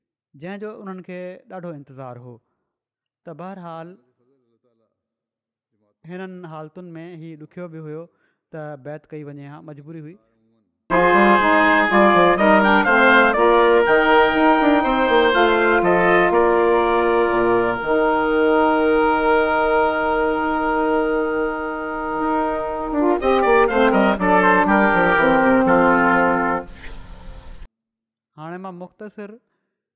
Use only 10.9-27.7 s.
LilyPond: <<
  \new Staff \with { instrumentName = "trumpet" } { \time 4/4 \tempo 4 = 122 c''2 d''4 dis''8 g''8 | f''4 d''4 g''2~ | g''4 f''4 dis''4 d''4~ | d''2 g''2~ |
g''1~ | g''1~ | g''2 f''8 dis''8 d''8 c''8 | ais'2 a'2 | }
  \new Staff \with { instrumentName = "oboe" } { \time 4/4 gis'2. ais'4 | c''4 ais'2. | c''2 a'4 ais'4~ | ais'1~ |
ais'1~ | ais'1~ | ais'4 dis''8 d''8 c''8 ais'8 a'4 | g'2 f'2 | }
  \new Staff \with { instrumentName = "saxophone" } { \time 4/4 f'4 dis'4 f'4 dis'8 d'8 | c'4 f'4 dis'2~ | dis'4 f'2.~ | f'2 dis'2~ |
dis'1~ | dis'1~ | dis'8 f'8 g'4 c'4 d'4~ | d'4 c'2. | }
  \new Staff \with { instrumentName = "bassoon" } { \time 4/4 f8 g8 gis4 g8 f8 g4 | a4 ais4 dis4 dis'8 d'8 | c'8 ais8 a4 f4 ais4~ | ais4 ais,4 dis2~ |
dis1~ | dis2. dis'4~ | dis'8 d'8 c'8 ais8 a8 g8 fis4 | g8 f8 e8 c8 f2 | }
>>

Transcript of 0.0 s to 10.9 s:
जंहिंजो उन्हनि खे ॾाढो इंतज़ारु हो त बहरहाल हिननि हालतुनि में हीउ ॾुखियो बि हुयो त बैत कई वञे हा मजबूरी हुई